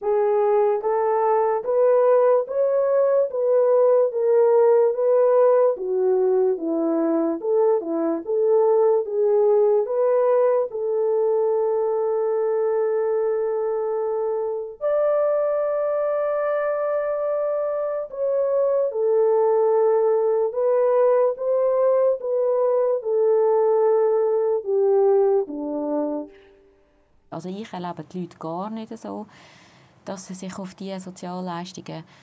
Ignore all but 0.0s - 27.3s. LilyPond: \new Staff \with { instrumentName = "horn" } { \time 4/4 \tempo 4 = 73 gis'4 a'4 b'4 cis''4 | b'4 ais'4 b'4 fis'4 | e'4 a'8 e'8 a'4 gis'4 | b'4 a'2.~ |
a'2 d''2~ | d''2 cis''4 a'4~ | a'4 b'4 c''4 b'4 | a'2 g'4 d'4 | }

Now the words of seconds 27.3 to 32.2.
Also ich erlebe die Leute gar nicht so, dass sie sich auf diese Sozialleistungen